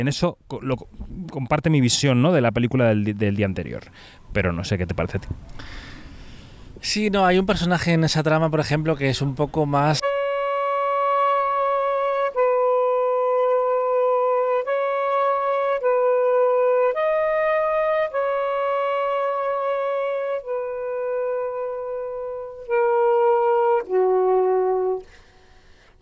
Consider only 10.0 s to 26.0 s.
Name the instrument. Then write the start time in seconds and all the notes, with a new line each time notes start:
saxophone
10.00 C#5
12.34 B4
14.64 C#5
15.80 B4
16.93 D#5
18.10 C#5
20.41 B4
22.67 A#4
23.86 F#4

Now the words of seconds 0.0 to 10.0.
En eso lo, comparte mi visión ¿no? de la película del día anterior. Pero no sé qué te parece a ti. Sí, no, hay un personaje en esa trama, por ejemplo, que es un poco más,